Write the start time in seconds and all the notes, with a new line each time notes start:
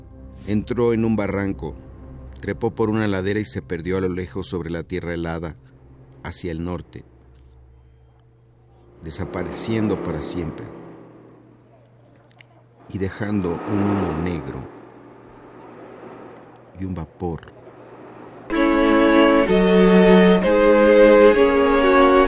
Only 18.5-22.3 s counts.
18.50 A3 C#4 E4 C#5
19.45 F#3 F#4 A4 D#5
20.42 G#3 D#4 G#4 C5
21.34 A#3 C#4 C#5
21.82 F#4